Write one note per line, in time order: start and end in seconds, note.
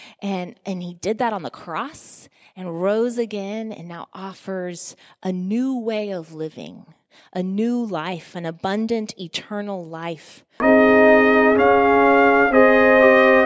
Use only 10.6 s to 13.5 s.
10.60 11.56 C4
10.60 11.55 D#4
10.60 12.51 G#4
10.60 11.56 D#5
11.55 12.50 C#4
11.55 12.52 F5
12.50 13.46 C4
12.50 12.99 G#4
12.50 13.46 C5
12.50 13.46 D#5
12.99 13.46 G4